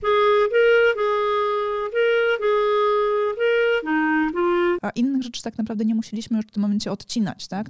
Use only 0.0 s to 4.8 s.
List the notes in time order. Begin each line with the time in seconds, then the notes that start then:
0.02 G#4
0.50 A#4
0.95 G#4
1.92 A#4
2.39 G#4
3.36 A#4
3.82 D#4
4.32 F4